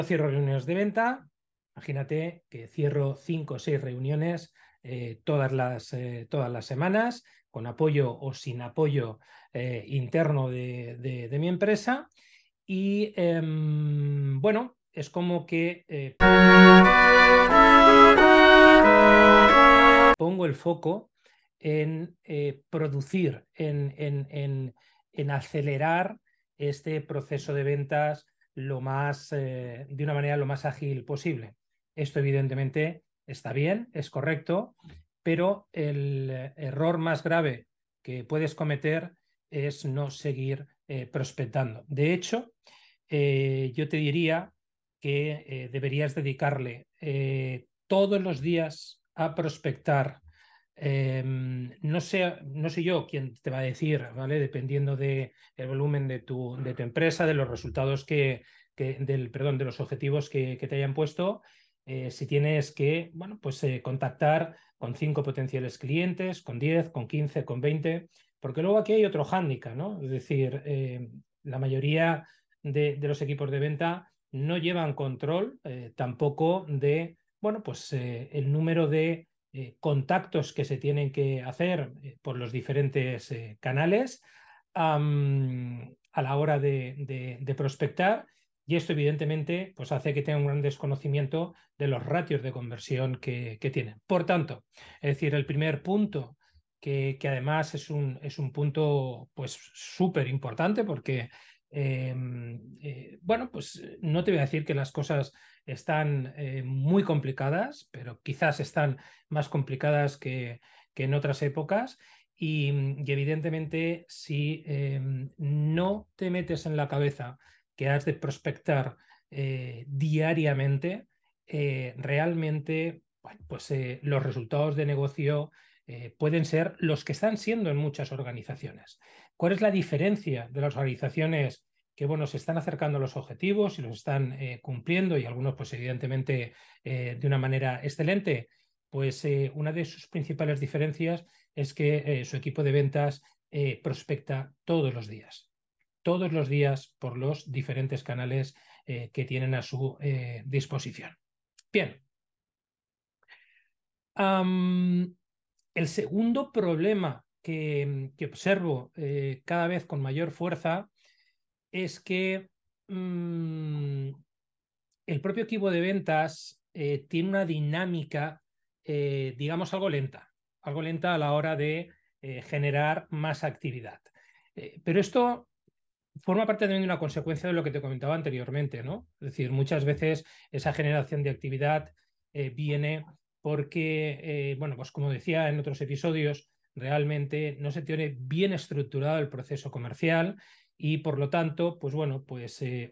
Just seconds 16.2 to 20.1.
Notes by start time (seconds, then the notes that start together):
16.20 F#3 F#4 A#4 C#5
16.83 B3 B4 D5
17.48 C#4 E4 A4 E5
17.86 G#4
18.16 D#4 F#4 F#5
18.82 G#3 B4 E5
19.48 A#3 C#4 C#5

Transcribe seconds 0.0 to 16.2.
cierro reuniones de venta, imagínate que cierro cinco o seis reuniones eh, todas, las, eh, todas las semanas, con apoyo o sin apoyo eh, interno de, de, de, mi empresa. Y em, bueno, es como que